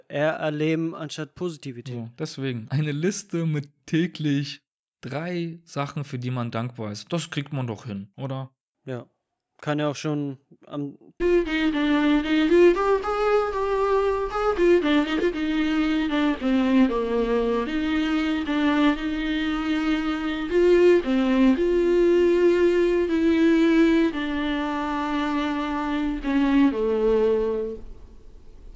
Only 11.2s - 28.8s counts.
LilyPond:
\new Staff \with { instrumentName = "viola" } { \time 4/4 \tempo 4 = 116 f'8 dis'8 d'4 dis'8 f'8 g'8 gis'8~ | gis'8 g'4. gis'8 f'8 d'8 dis'16 f'16 | dis'4. d'8 c'4 ais4~ | ais8 dis'4. d'4 dis'4~ |
dis'2 f'4 c'4 | f'2. e'4~ | e'4 d'2.~ | d'4 cis'4 a2 | }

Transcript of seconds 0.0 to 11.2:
eher erleben anstatt Positivität. So, deswegen eine Liste mit täglich drei Sachen, für die man dankbar ist. Das kriegt man doch hin, oder? Ja. Kann ja auch schon am